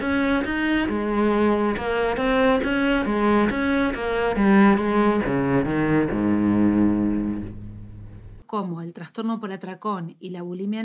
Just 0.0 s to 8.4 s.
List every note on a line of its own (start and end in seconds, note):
0.00 0.43 C#4
0.44 0.88 D#4
0.89 1.75 G#3
1.76 2.17 A#3
2.17 2.60 C4
2.63 3.05 C#4
3.05 3.49 G#3
3.50 3.93 C#4
3.94 4.36 A#3
4.36 4.77 G3
4.77 5.21 G#3
5.26 5.65 C#3
5.65 6.08 D#3
6.11 7.41 G#2